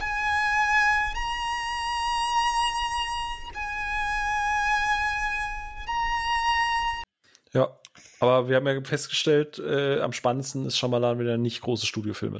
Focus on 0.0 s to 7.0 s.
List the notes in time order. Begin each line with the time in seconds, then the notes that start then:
0.00 G#5
1.14 A#5
3.54 G#5
5.86 A#5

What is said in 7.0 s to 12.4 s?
Ja, aber wir haben ja festgestellt, äh, am spannendsten ist Shyamalan, wenn er nicht große Studiofilme